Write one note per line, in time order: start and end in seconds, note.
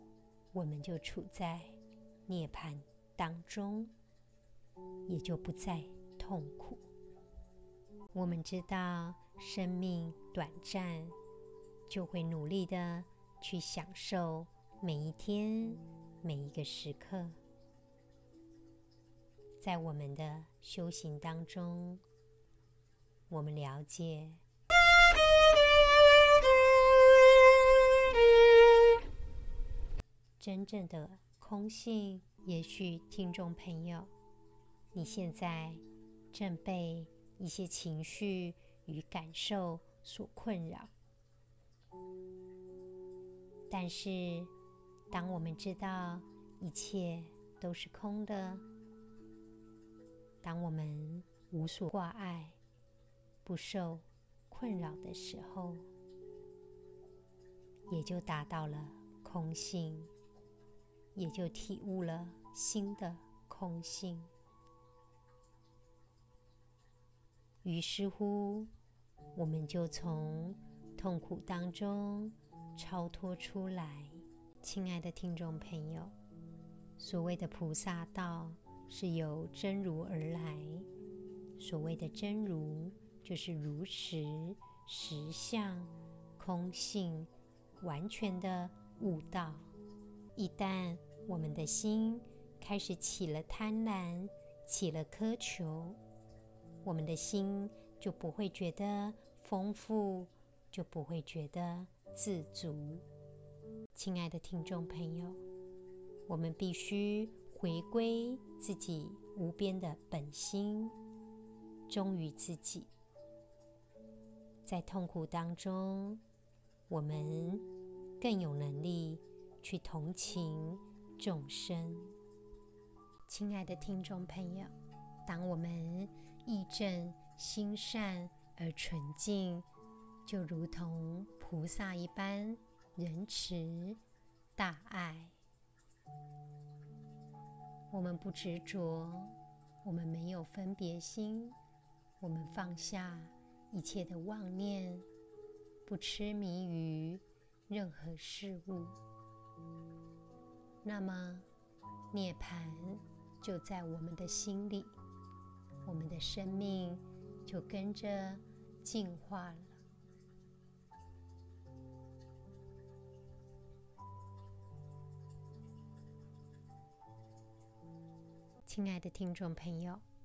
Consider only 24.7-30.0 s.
24.70 25.13 F5
25.15 25.55 D#5
25.55 26.41 D5
26.42 28.13 C5
28.13 28.99 A#4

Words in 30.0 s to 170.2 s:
真正的空性。也许听众朋友，你现在正被一些情绪与感受所困扰，但是当我们知道，一切都是空的。当我们无所挂碍、不受困扰的时候，也就达到了空性，也就体悟了新的空性。于是乎，我们就从痛苦当中超脱出来。亲爱的听众朋友。所谓的菩萨道是由真如而来。所谓的真如，就是如实、实相、空性，完全的悟道。一旦我们的心开始起了贪婪，起了苛求，我们的心就不会觉得丰富，就不会觉得自足。亲爱的听众朋友。我们必须回归自己无边的本心，忠于自己。在痛苦当中，我们更有能力去同情众生。亲爱的听众朋友，当我们意正心善而纯净，就如同菩萨一般仁慈大爱。我们不执着，我们没有分别心，我们放下一切的妄念，不痴迷于任何事物。那么，涅槃就在我们的心里，我们的生命就跟着进化了。亲爱的听众朋友，